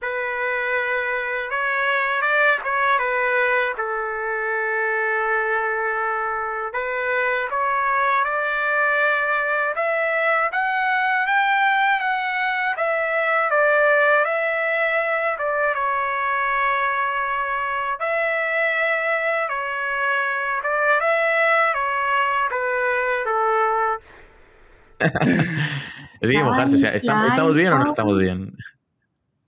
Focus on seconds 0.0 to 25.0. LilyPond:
\new Staff \with { instrumentName = "trumpet" } { \time 4/4 \tempo 4 = 80 b'2 cis''4 d''8 cis''8 | b'4 a'2.~ | a'4 b'4 cis''4 d''4~ | d''4 e''4 fis''4 g''4 |
fis''4 e''4 d''4 e''4~ | e''8 d''8 cis''2. | e''2 cis''4. d''8 | e''4 cis''4 b'4 a'4 | }